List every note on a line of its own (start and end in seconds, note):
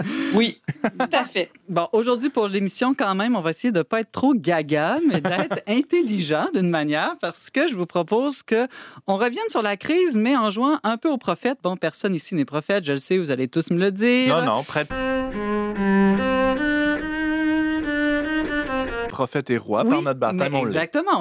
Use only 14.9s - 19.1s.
14.90 15.30 C4
15.33 15.75 G#3
15.76 16.18 G3
16.18 16.57 C4
16.57 16.99 D4
16.99 17.83 D#4
17.84 18.24 D4
18.24 18.45 D#4
18.48 18.66 D4
18.66 18.87 C4
18.88 19.09 A#3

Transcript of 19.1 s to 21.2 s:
prophète et roi, Oui, par notre baptême, on l'est. exactement,